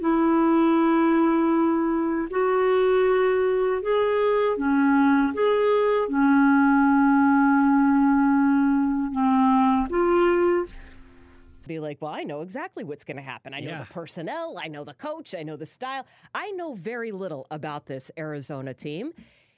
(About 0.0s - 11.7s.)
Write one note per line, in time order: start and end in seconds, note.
0.00 2.28 E4
2.30 3.81 F#4
3.81 4.57 G#4
4.57 5.33 C#4
5.33 6.08 G#4
6.08 9.11 C#4
9.11 9.87 C4
9.89 10.65 F4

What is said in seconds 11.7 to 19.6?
be like, well, I know exactly what's going to happen. I know Yeah. the personnel, I know the coach, I know the style. I know very little about this Arizona team.